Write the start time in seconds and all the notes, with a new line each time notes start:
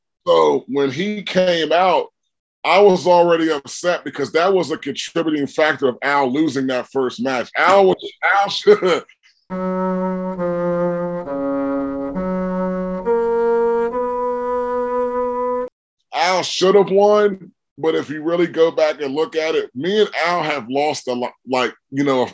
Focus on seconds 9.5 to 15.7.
9.50 F#3
10.36 F3
11.24 C#3
12.14 F#3
13.04 A#3
13.90 B3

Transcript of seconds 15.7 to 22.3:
Al should have won, but if you really go back and look at it, me and Al have lost a lot, like you know,